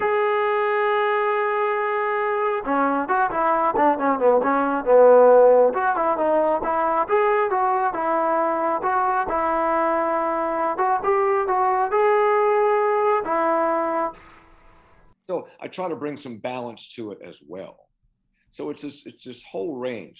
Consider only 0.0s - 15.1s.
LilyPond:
\new Staff \with { instrumentName = "trombone" } { \time 4/4 \tempo 4 = 136 gis'1~ | gis'2 cis'4 fis'8 e'8~ | e'8 d'8 cis'8 b8 cis'4 b4~ | b4 fis'8 e'8 dis'4 e'4 |
gis'4 fis'4 e'2 | fis'4 e'2.~ | e'8 fis'8 g'4 fis'4 gis'4~ | gis'2 e'2 | }